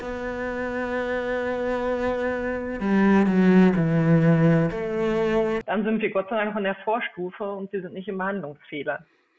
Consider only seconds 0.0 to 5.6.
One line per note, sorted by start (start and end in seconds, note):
0.00 2.80 B3
2.80 3.26 G3
3.26 3.73 F#3
3.76 4.70 E3
4.70 5.61 A3